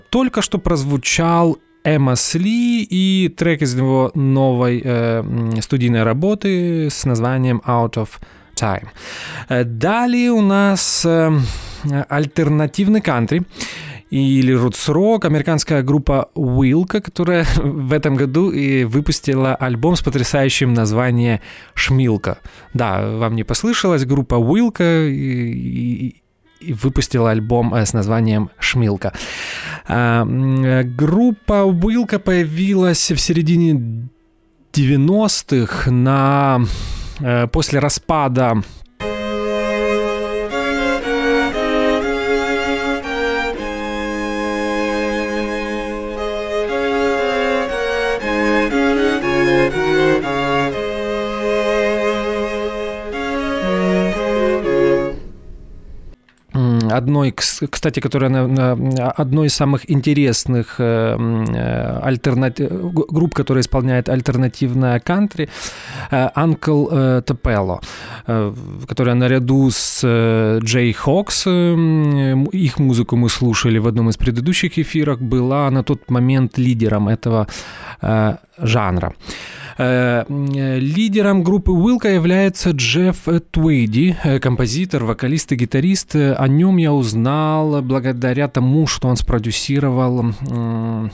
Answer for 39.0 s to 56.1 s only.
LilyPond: <<
  \new Staff \with { instrumentName = "violin" } { \time 4/4 \tempo 4 = 119 dis''2. f''4 | fis''4 dis''4 f''2 | g''4 gis''2.~ | gis''2~ gis''16 dis''4 f''8.~ |
f''4~ f''16 fis''4 gis''4 f''8 fis''16~ | fis''16 gis''4 fis''4 f''4 dis''8.~ | dis''1 | f''8 dis''2~ dis''8 cis''4 | }
  \new Staff \with { instrumentName = "violin" } { \time 4/4 c''2. cis''8 c''8 | ais'4 gis'2. | ais'4 c''2.~ | c''2.~ c''16 cis''8.~ |
cis''2~ cis''16 c''4 gis'8.~ | gis'16 cis''8 c''8 ais'8 c''8 cis''4 c''8.~ | c''1 | cis''2 c''4 gis'4 | }
  \new Staff \with { instrumentName = "viola" } { \time 4/4 gis'1 | cis'4 dis'4 cis'2~ | cis'4 dis'2.~ | dis'2~ dis'16 gis'4.~ gis'16~ |
gis'4~ gis'16 ais'4 dis'4 cis'8 dis'16~ | dis'16 f'4 fis'4 gis'4.~ gis'16~ | gis'1~ | gis'4 ais'4 gis'8 fis'8 f'4 | }
  \new Staff \with { instrumentName = "cello" } { \time 4/4 gis2. cis'4 | ais4 c'4 cis'2 | ais4 gis2.~ | gis2.~ gis16 cis'8.~ |
cis'16 c'4 ais4 gis4 cis'8.~ | cis'16 cis4 dis4 cis4 gis8.~ | gis1 | cis'4 fis4 gis4 cis4 | }
>>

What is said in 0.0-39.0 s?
Только что прозвучал Эмма Сли и трек из его новой э, студийной работы с названием Out of Time. Э, далее у нас э, альтернативный кантри или рутс-рок, американская группа Уилка, которая в этом году и выпустила альбом с потрясающим названием «Шмилка». Да, вам не послышалось, группа Уилка и, и, выпустила альбом с названием «Шмилка». А, группа Уилка появилась в середине 90-х на, э, после распада